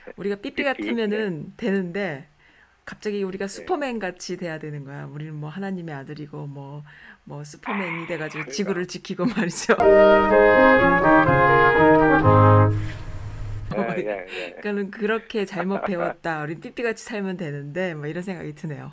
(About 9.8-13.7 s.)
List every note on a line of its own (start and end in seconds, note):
9.80 10.28 G3
9.80 10.76 D#4
9.80 10.28 A#4
9.80 10.31 D#5
10.28 10.52 G#3
10.28 11.02 G#4
10.28 10.78 C5
10.55 10.79 C4
10.76 11.01 F3
10.76 11.01 C#4
10.76 11.25 C#5
11.01 11.25 D#3
11.01 11.25 D#4
11.01 11.26 G4
11.25 11.75 C#3
11.25 11.73 F4
11.25 11.98 G#4
11.25 11.47 C5
11.47 12.19 A#4
11.76 12.23 D#3
11.76 12.07 D#4
11.99 12.22 G4
12.07 12.19 C#4
12.22 12.71 G#2
12.22 12.70 C4
12.22 12.70 D#4
12.22 12.70 G#4